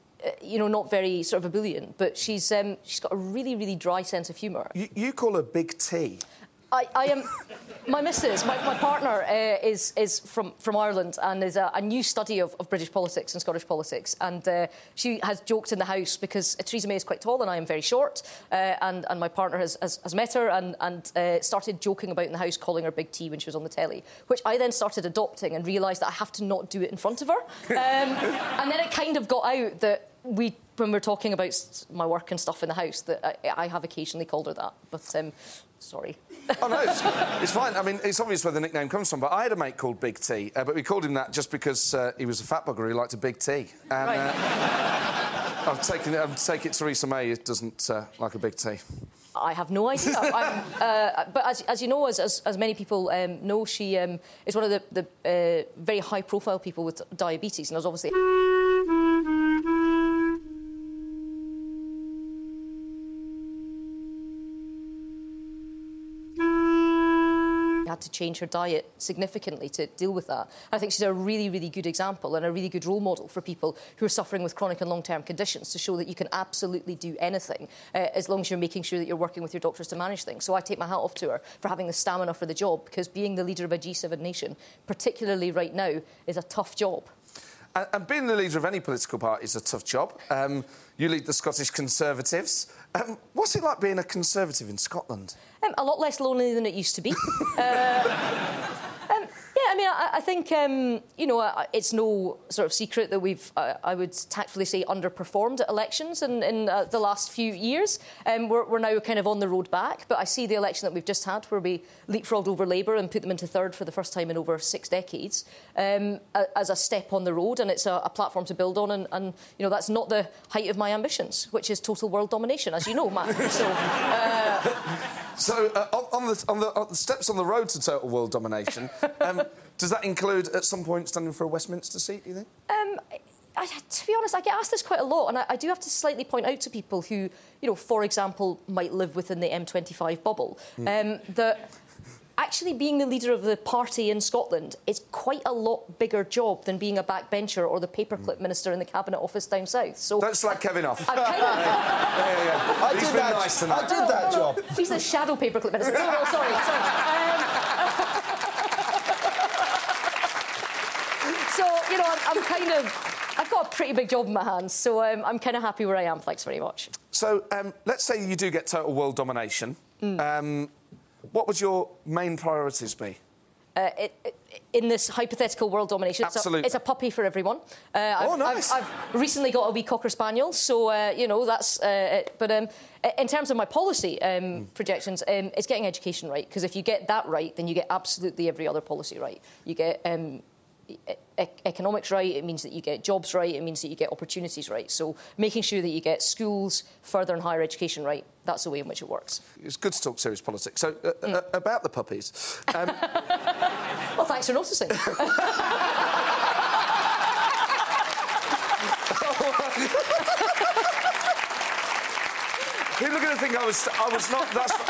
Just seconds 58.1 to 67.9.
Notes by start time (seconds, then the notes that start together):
58.10 F#4
58.85 E4
59.22 D#4
59.62 E4
60.37 D#4
66.36 E4